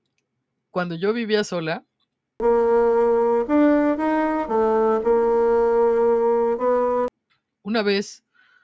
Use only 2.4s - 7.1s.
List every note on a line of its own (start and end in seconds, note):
2.40 3.44 A#3
3.47 3.97 D4
3.97 4.48 D#4
4.48 5.00 A3
5.03 6.57 A#3
6.57 7.08 B3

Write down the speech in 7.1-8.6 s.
una vez,